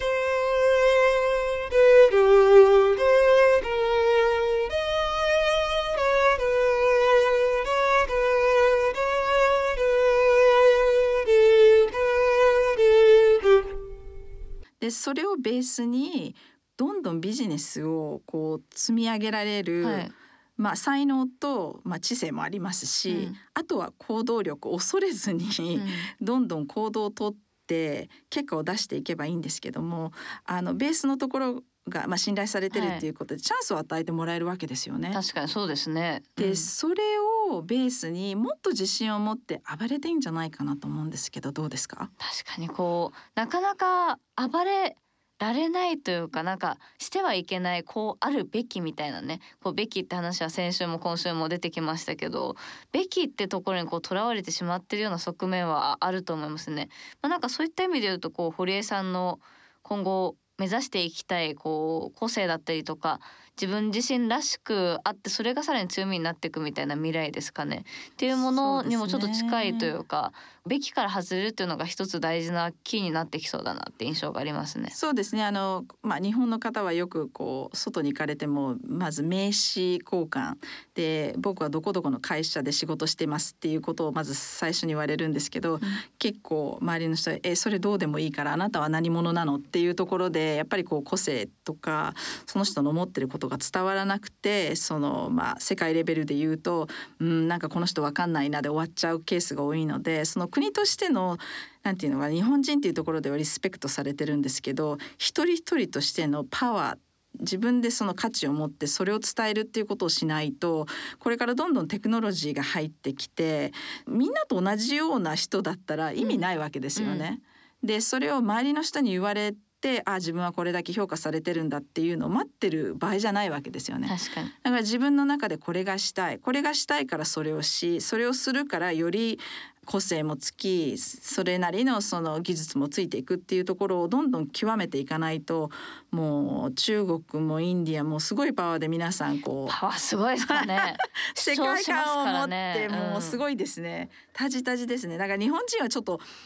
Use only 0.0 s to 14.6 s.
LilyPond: \new Staff \with { instrumentName = "violin" } { \time 4/4 \tempo 4 = 141 c''1 | b'4 g'2 c''4~ | c''8 ais'2~ ais'8 dis''4~ | dis''2 cis''4 b'4~ |
b'2 cis''4 b'4~ | b'4 cis''2 b'4~ | b'2~ b'8 a'4. | b'2 a'4. g'8 | }